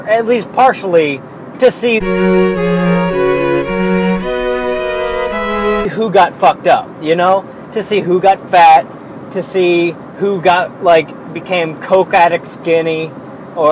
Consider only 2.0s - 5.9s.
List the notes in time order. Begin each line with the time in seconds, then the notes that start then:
2.00 F#3 F#4 A#4 C#5
2.54 F3 G#4
2.84 A#4
3.09 C#3 F#4 B4
3.38 F4
3.63 F#3 F#4 A#4
4.20 B3 B4 D#5
4.77 A#3
5.30 G#3 G#4 E5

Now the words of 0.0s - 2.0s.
at least partially to see